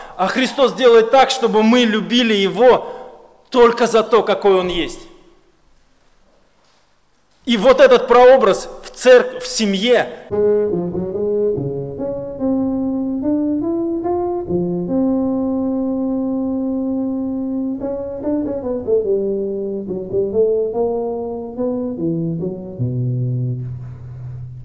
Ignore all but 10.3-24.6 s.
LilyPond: \new Staff \with { instrumentName = "tuba" } { \time 4/4 \tempo 4 = 144 gis4 f8 fis8 gis4 cis4 | cis'4 c'2 d'4 | e'4 f'4 f4 c'4~ | c'1~ |
c'2 cis'4 d'8 cis'8 | b8 a8 g2 fis8 g8 | a4 ais2 b4 | e4 fis4 b,2 | }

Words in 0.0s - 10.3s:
А Христос делает так, чтобы мы любили Его только за то, какой он есть. И вот этот прообраз в церкви, в семье